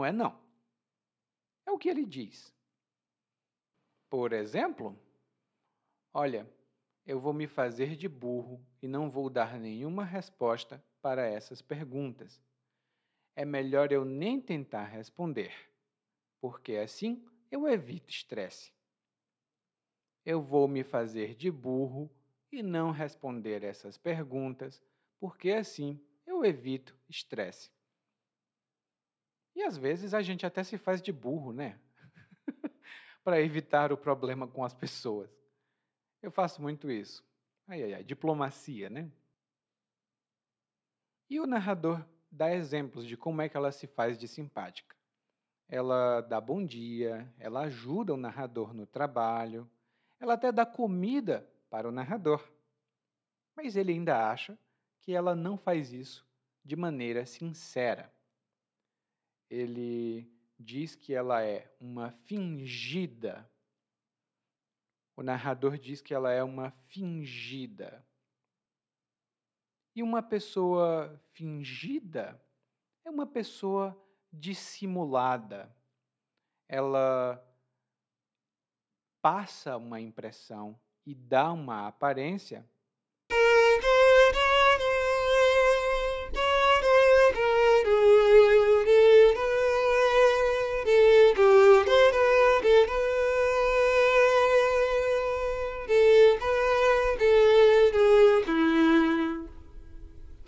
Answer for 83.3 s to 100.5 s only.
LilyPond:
\new Staff \with { instrumentName = "violin" } { \time 4/4 \tempo 4 = 119 ais'4 c''4 cis''4 c''4~ | c''2 cis''4 c''4 | ais'4 gis'2 a'4 | b'2. a'4 |
g'4 c''8 b'4 a'8 b'4~ | b'1~ | b'4 a'4 b'4. a'8~ | a'4 gis'4 e'2 | }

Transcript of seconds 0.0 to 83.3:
é, não. É o que ele diz. Por exemplo, olha, eu vou me fazer de burro e não vou dar nenhuma resposta para essas perguntas. É melhor eu nem tentar responder, porque assim eu evito estresse. Eu vou me fazer de burro e não responder essas perguntas, porque assim eu evito estresse. E às vezes a gente até se faz de burro, né? para evitar o problema com as pessoas. Eu faço muito isso. Ai, ai, ai, diplomacia, né? E o narrador dá exemplos de como é que ela se faz de simpática. Ela dá bom dia, ela ajuda o narrador no trabalho, ela até dá comida para o narrador. Mas ele ainda acha que ela não faz isso de maneira sincera. Ele diz que ela é uma fingida. O narrador diz que ela é uma fingida. E uma pessoa fingida é uma pessoa dissimulada. Ela passa uma impressão e dá uma aparência,